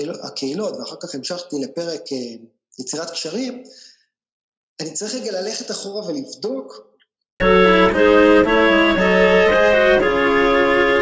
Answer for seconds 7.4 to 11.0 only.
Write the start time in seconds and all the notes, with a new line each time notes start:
7.40 F#3 F#4 A4 C#5
7.64 E4
7.92 G#3 D#4 G#4 C5
8.44 A3 E4 C#5
8.69 G#3
8.95 F#3 A4 D#5
9.45 G#3 C5
9.53 G#4
9.73 F#4
9.99 C#3 F4 G#4 C#5